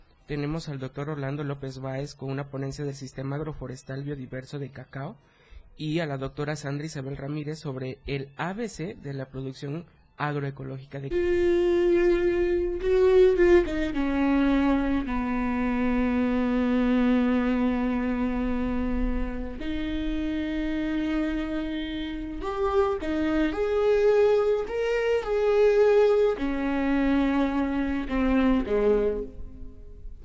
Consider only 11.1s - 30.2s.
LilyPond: \new Staff \with { instrumentName = "viola" } { \time 4/4 \tempo 4 = 106 f'2. fis'4 | f'8 dis'8 cis'2 b4~ | b1~ | b2. dis'4~ |
dis'1 | g'4 dis'4 gis'2 | ais'4 gis'2 cis'4~ | cis'2 c'4 gis4 | }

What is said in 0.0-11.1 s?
tenemos al doctor Orlando López Báez con una ponencia del Sistema Agroforestal Biodiverso de Cacao y a la doctora Sandra Isabel Ramírez sobre el ABC de la producción agroecológica de